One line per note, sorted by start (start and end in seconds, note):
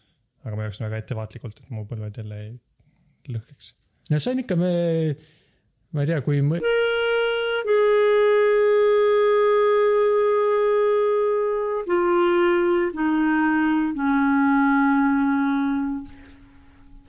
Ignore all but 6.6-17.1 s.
6.60 7.64 A#4
7.64 11.85 G#4
11.86 12.91 F4
12.93 13.93 D#4
13.93 16.04 C#4